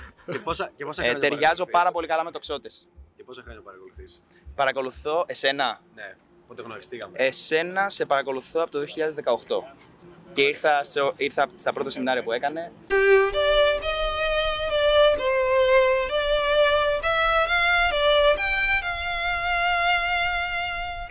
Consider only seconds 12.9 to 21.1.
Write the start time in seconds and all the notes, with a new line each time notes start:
12.90 G4
13.33 D5
13.82 D#5
14.70 D5
15.18 C5
16.09 D5
17.02 E5
17.46 F5
17.91 D5
18.37 G5
18.82 F5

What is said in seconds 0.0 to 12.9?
και πόσα, και πόσα Ε, χρόνια ταιριάζω παρακολουθείς; πάρα πολύ καλά με τοξότες. Και πόσα χρόνια παρακολουθείς; Παρακολουθώ εσένα. Ναι. Πότε γνωριστήκαμε; Εσένα σε παρακολουθώ από το 2018. Και ήρθα, σε, ήρθα στα πρώτα σεμινάρια που έκανε